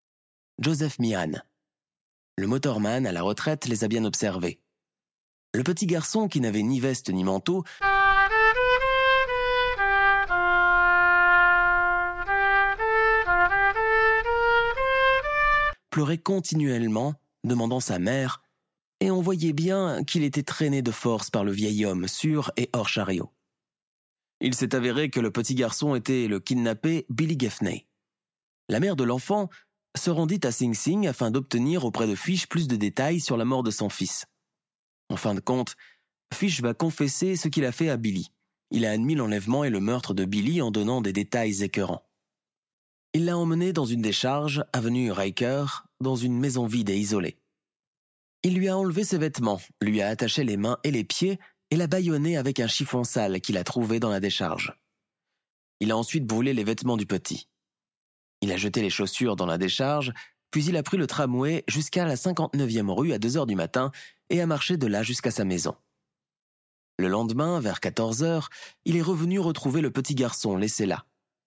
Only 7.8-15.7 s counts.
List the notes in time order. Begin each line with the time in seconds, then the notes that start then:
7.81 G4
8.29 A4
8.55 B4
8.79 C5
9.27 B4
9.77 G4
10.28 F4
12.26 G4
12.78 A4
13.25 F4
13.48 G4
13.74 A4
14.24 A#4
14.76 C5
15.22 D5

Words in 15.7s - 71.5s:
pleurait continuellement, demandant sa mère, et on voyait bien qu'il était traîné de force par le vieil homme sur et hors chariot. Il s'est avéré que le petit garçon était le kidnappé Billy Gaffney. La mère de l'enfant se rendit à Sing Sing afin d'obtenir auprès de Fish plus de détails sur la mort de son fils. En fin de compte, Fish va confesser ce qu'il a fait à Billy. Il a admis l'enlèvement et le meurtre de Billy en donnant des détails écœurants. Il l'a emmené dans une décharge, avenue Riker, dans une maison vide et isolée. Il lui a enlevé ses vêtements, lui a attaché les mains et les pieds et l'a bâillonné avec un chiffon sale qu'il a trouvé dans la décharge. Il a ensuite brûlé les vêtements du petit. Il a jeté les chaussures dans la décharge, puis il a pris le tramway jusqu'à la 59e rue à 2 heures du matin et a marché de là jusqu'à sa maison. Le lendemain, vers 14 heures, il est revenu retrouver le petit garçon laissé là.